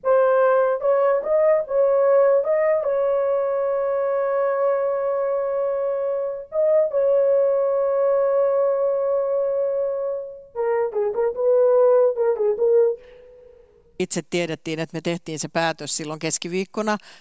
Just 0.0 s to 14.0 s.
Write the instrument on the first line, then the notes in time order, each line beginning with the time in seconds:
horn
0.03 C5
0.81 C#5
1.23 D#5
1.67 C#5
2.44 D#5
2.83 C#5
6.51 D#5
6.90 C#5
10.54 A#4
10.92 G#4
11.14 A#4
11.35 B4
12.16 A#4
12.36 G#4
12.58 A#4